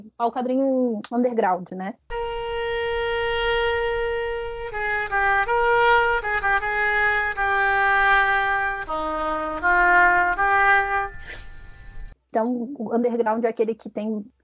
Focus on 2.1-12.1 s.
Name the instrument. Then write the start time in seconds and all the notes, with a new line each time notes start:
oboe
2.10 A#4
4.72 G#4
5.10 G4
5.46 A#4
6.22 G#4
6.41 G4
6.60 G#4
7.35 G4
8.87 D#4
9.61 F4
10.36 G4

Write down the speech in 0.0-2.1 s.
ao quadrinho underground, né?